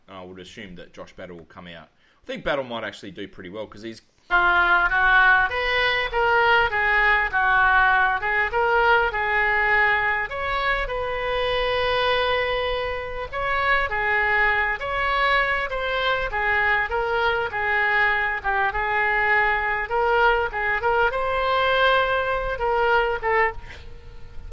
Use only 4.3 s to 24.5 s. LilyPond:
\new Staff \with { instrumentName = "oboe" } { \time 4/4 \tempo 4 = 100 f'4 fis'4 b'4 ais'4 | gis'4 fis'4. gis'8 ais'4 | gis'2 cis''4 b'4~ | b'2. cis''4 |
gis'4. cis''4. c''4 | gis'4 ais'4 gis'4. g'8 | gis'2 ais'4 gis'8 ais'8 | c''2~ c''8 ais'4 a'8 | }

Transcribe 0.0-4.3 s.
And I would assume that Josh Battle will come out. I think Battle might actually do pretty well because he's